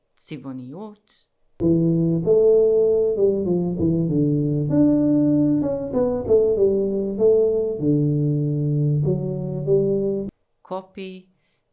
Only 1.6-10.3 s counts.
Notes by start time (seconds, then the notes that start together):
1.60 E3
2.24 A3
3.16 G3
3.45 F3
3.78 E3
4.08 D3
4.69 D4
5.61 C#4
5.93 B3
6.27 A3
6.56 G3
7.18 A3
7.79 D3
9.04 F#3
9.66 G3